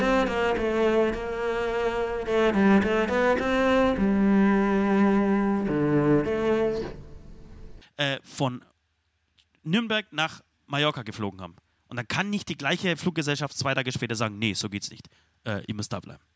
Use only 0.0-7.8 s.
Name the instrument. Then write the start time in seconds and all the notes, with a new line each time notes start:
cello
0.00 C4
0.27 A#3
0.57 A3
1.13 A#3
2.26 A3
2.53 G3
2.83 A3
3.08 B3
3.39 C4
3.97 G3
5.68 D3
6.24 A3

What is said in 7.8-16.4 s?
äh, von Nürnberg nach Mallorca geflogen haben. Und dann kann nicht die gleiche Fluggesellschaft zwei Tage später sagen, nee, so geht's nicht. Äh, ihr müsst da bleiben.